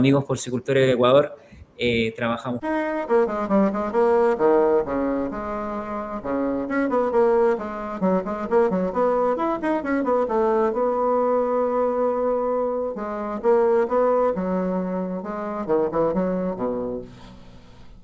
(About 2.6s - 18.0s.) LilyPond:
\new Staff \with { instrumentName = "bassoon" } { \time 4/4 \tempo 4 = 133 dis'4 ais8 gis8 g8 gis8 ais4 | dis4 cis4 gis2 | cis4 cis'8 b8 ais4 gis4 | fis8 gis8 ais8 fis8 b4 e'8 dis'8 |
cis'8 b8 a4 b2~ | b2. gis4 | ais4 b4 fis2 | gis4 dis8 e8 fis4 b,4 | }